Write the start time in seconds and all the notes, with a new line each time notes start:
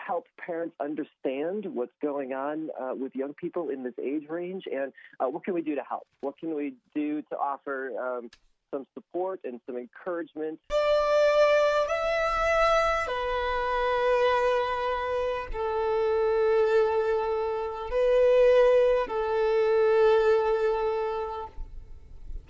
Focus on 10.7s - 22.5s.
10.70 D5
11.88 E5
13.07 B4
15.52 A4
17.90 B4
19.07 A4